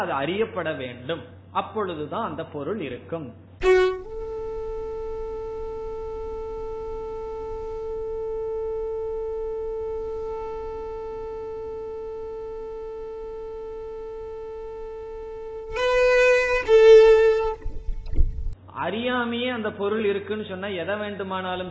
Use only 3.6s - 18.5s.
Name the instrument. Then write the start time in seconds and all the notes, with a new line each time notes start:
violin
3.63 F#4
4.03 A4
15.76 B4
16.66 A4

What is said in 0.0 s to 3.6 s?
அது அறியப்பட வேண்டும். அப்பொழுதுதான் அந்த பொருள் இருக்கும்.